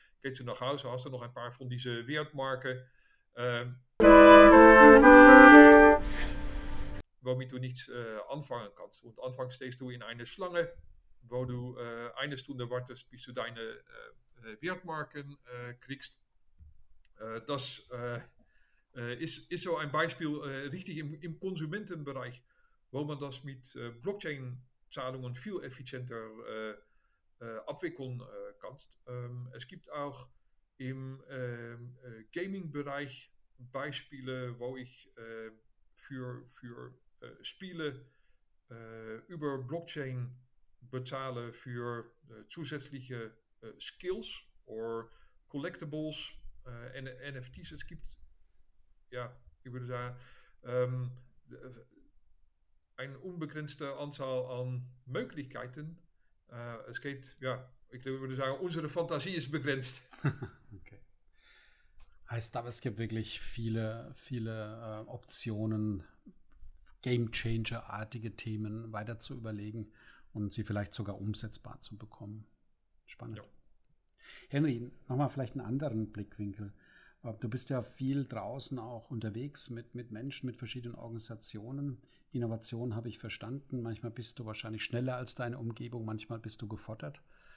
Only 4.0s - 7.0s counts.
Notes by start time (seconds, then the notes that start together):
4.00 G#3 E4 B4 D5
4.50 A3 A4 C5
4.79 D4
4.91 C#4
5.01 B3 D4 G4 B4
5.25 C4
5.50 D4 A4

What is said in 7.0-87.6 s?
womit du nichts anfangen kannst. Und anfangs stehst du in eine Schlange, wo du eine Stunde wartest, bis du deine Wertmarken kriegst. das ist, ist so ein Beispiel äh, richtig im, im Konsumentenbereich, wo man das mit äh, Blockchain-Zahlungen viel effizienter abwickeln kann. Ähm, es gibt auch im ähm, Gaming-Bereich Beispiele, wo ich für, für Spiele über Blockchain bezahle für zusätzliche Skills oder Collectibles, NFTs. Es gibt ja, ich würde sagen, ähm, eine unbegrenzte Anzahl an Möglichkeiten. Äh, es geht, ja, ich würde sagen, unsere Fantasie ist begrenzt. okay. Heißt aber, es gibt wirklich viele, viele äh, Optionen, Game Changer-artige Themen weiter zu überlegen und sie vielleicht sogar umsetzbar zu bekommen. Spannend. Ja. Henry, nochmal vielleicht einen anderen Blickwinkel. Du bist ja viel draußen auch unterwegs mit, mit Menschen, mit verschiedenen Organisationen. Innovation habe ich verstanden. Manchmal bist du wahrscheinlich schneller als deine Umgebung, manchmal bist du gefordert.